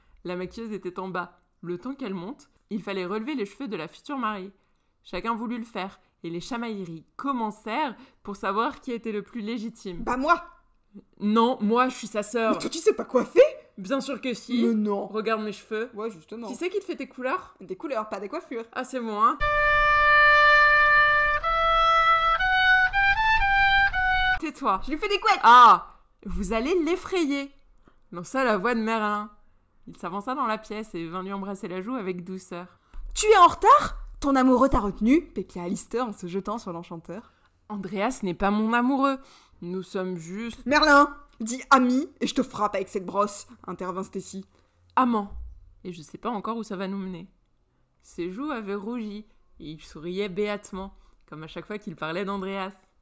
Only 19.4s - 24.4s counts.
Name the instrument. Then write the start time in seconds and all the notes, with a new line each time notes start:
oboe
19.40 D5
21.42 E5
22.39 F#5
22.93 G5
23.15 A5
23.40 G5
23.92 F#5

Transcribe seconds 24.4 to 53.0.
Tais-toi. Je lui fais des couettes Ah Vous allez l'effrayer lança la voix de Merlin. Il s'avança dans la pièce et vint lui embrasser la joue avec douceur. Tu es en retard? Ton amoureux t'a retenu pépia Alistair en se jetant sur l'enchanteur. Andreas n'est pas mon amoureux. Nous sommes juste Merlin Dis ami et je te frappe avec cette brosse, intervint Stacy. amants. Et je sais pas encore où ça va nous mener. Ses joues avaient rougi et il souriait béatement, comme à chaque fois qu'il parlait d'Andreas.